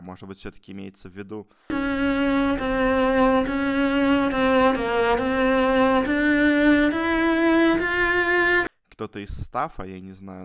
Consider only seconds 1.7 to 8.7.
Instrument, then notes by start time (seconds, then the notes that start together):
cello
1.70 C#4
2.58 C4
3.46 C#4
4.31 C4
4.75 A#3
5.17 C4
6.05 D4
6.91 E4
7.79 F4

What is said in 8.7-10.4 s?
кто-то из стафа, я не знаю.